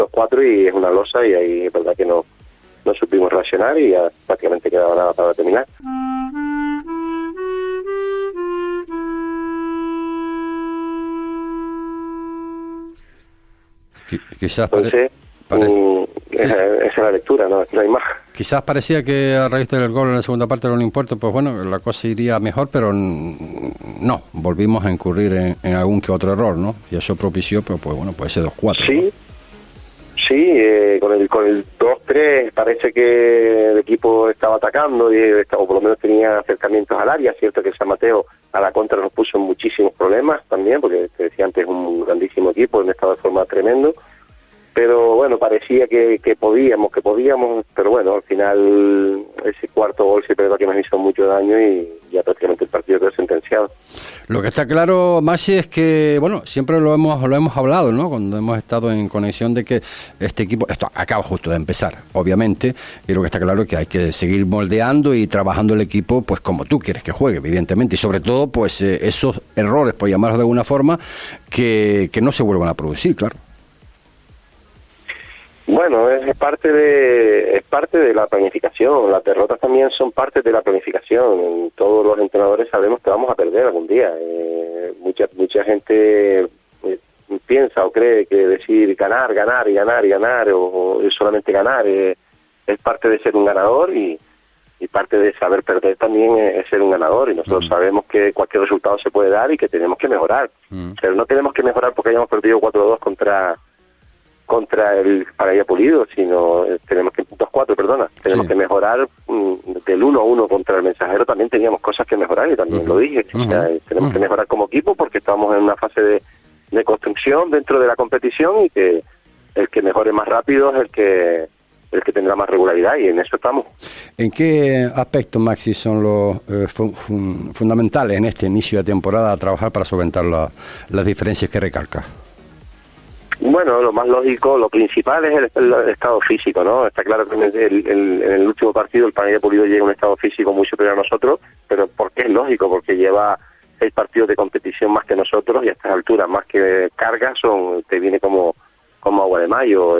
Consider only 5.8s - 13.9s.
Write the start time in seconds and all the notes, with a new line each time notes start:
5.80 C4
6.30 D4
6.84 E4
7.33 F#4
7.83 G4
8.32 F4
8.87 E4